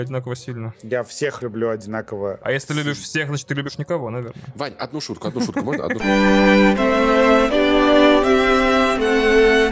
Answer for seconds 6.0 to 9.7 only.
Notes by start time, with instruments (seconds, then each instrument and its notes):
6.00 cello G3, viola D4, violin B4 G5
6.75 cello A3, viola C4, violin C5 E5
7.48 cello B3, viola D4, violin G4 D5
8.22 viola C4, cello C4, violin E5
8.96 cello A3, violin A4 F#5